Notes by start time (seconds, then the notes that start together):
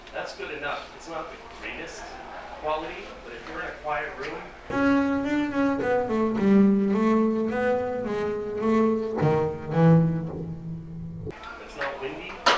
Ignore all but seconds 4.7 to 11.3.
4.70 C#4
5.24 D4
5.51 C#4
5.82 B3
6.08 A3
6.38 G3
6.94 A3
7.50 B3
8.05 G#3
8.60 A3
9.21 D#3
9.72 E3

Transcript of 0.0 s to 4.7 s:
That's good enough. It's not the greatest quality, but if you're in a quiet room